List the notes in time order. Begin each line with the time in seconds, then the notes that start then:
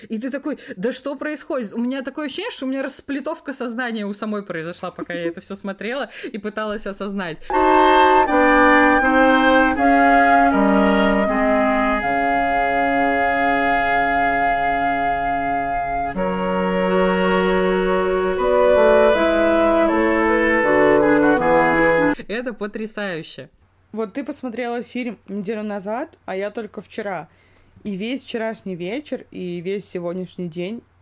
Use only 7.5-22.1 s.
7.50 D#4 F#4 C5 A5
8.26 B3 D4 D5 G5
9.00 C4 D#4 C5
9.75 C#4 G#4 F5
10.51 G3 A#4 D#5
11.25 G#3 C4 G#4
12.00 C#3 C#4 F5
16.14 F#3 A#4 C#5
16.87 F#4
18.36 B3 B4 D5
18.75 A3
19.14 G#3 E4 E5
19.87 A3 A4 C#5
20.28 B4
20.62 D3 F#4
21.00 D4 G#4
21.21 F#4
21.36 E3 B3 G#4
21.73 E4
21.98 D4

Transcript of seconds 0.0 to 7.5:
И ты такой, да что происходит? У меня такое ощущение, что у меня расплетовка сознания у самой произошла, пока я это все смотрела и пыталась осознать.